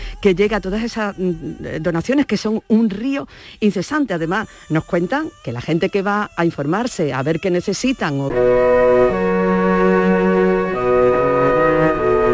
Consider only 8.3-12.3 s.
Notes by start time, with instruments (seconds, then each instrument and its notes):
8.30 cello B2 F#4, horn B4, flute D#5
9.08 cello F#3, horn A#4, flute C#5
10.72 cello B2, horn B4, flute D#5
11.16 cello C#3
11.54 cello D#3
11.95 cello B2, horn A4